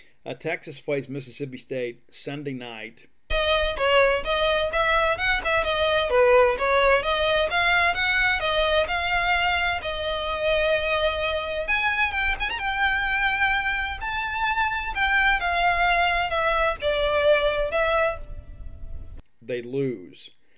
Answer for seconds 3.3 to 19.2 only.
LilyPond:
\new Staff \with { instrumentName = "violin" } { \time 4/4 \tempo 4 = 129 dis''4 cis''4 dis''4 e''4 | fis''8 e''8 dis''4 b'4 cis''4 | dis''4 f''4 fis''4 dis''4 | f''2 dis''2~ |
dis''2 gis''4 g''8 gis''16 ais''16 | g''2. a''4~ | a''4 g''4 f''2 | e''4 d''2 e''4 | }